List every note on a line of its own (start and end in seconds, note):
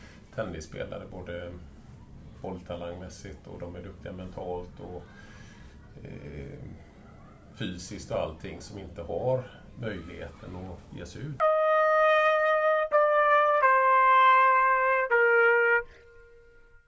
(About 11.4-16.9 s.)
11.40 12.88 D#5
12.91 13.62 D5
13.62 15.10 C5
15.10 15.84 A#4